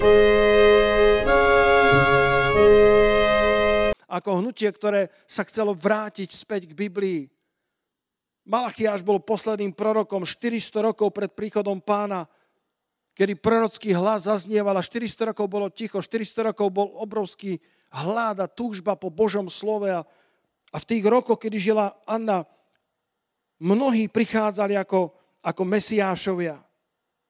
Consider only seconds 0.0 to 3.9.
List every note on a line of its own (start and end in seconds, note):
0.00 1.24 G#3
0.00 3.92 G#4
0.00 1.26 C5
0.00 1.26 D#5
1.25 1.88 C#4
1.25 2.67 C#5
1.25 2.52 F5
1.91 2.53 C#3
2.53 3.93 G#3
2.53 3.93 D#5
2.67 3.93 C5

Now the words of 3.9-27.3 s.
ako hnutie, ktoré sa chcelo vrátiť späť k Biblii. Malachiáš bol posledným prorokom 400 rokov pred príchodom pána, kedy prorocký hlas zaznieval a 400 rokov bolo ticho, 400 rokov bol obrovský hlad a túžba po Božom slove a, a v tých rokoch, kedy žila Anna, mnohí prichádzali ako, ako mesiášovia.